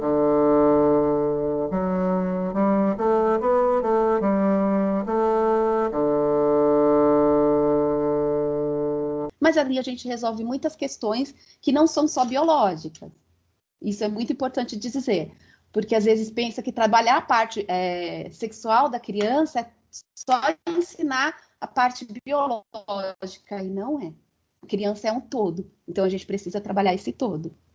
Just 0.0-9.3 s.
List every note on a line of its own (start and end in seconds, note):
0.00 1.69 D3
1.70 2.53 F#3
2.53 2.95 G3
2.97 3.39 A3
3.40 3.81 B3
3.81 4.20 A3
4.20 5.04 G3
5.06 5.90 A3
5.91 9.29 D3